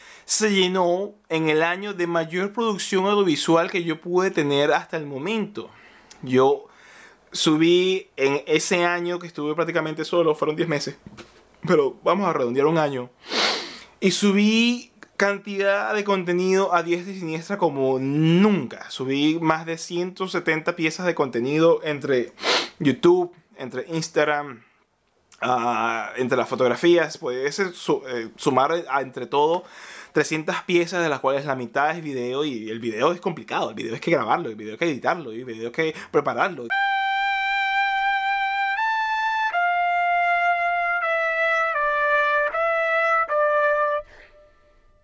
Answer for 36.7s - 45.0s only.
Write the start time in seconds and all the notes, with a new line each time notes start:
36.70 G5
38.76 A5
39.52 F5
41.01 E5
41.74 D5
42.53 E5
43.28 D5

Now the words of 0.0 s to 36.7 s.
se llenó en el año de mayor producción audiovisual que yo pude tener hasta el momento. Yo subí en ese año que estuve prácticamente solo, fueron 10 meses, pero vamos a redondear un año. Y subí cantidad de contenido a diestra y siniestra como nunca. Subí más de 170 piezas de contenido entre YouTube, entre Instagram, ah, entre las fotografías. Puedes eh, sumar entre todo 300 piezas de las cuales la mitad es video y el video es complicado, el video es que grabarlo, el video hay que editarlo, el video hay que prepararlo, hay